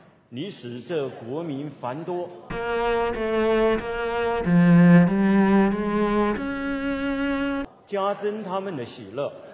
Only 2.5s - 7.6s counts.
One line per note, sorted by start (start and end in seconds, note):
2.50 3.13 A#3
3.15 3.79 A3
3.79 4.44 A#3
4.45 5.07 F3
5.07 5.71 G3
5.71 6.36 G#3
6.36 7.65 C#4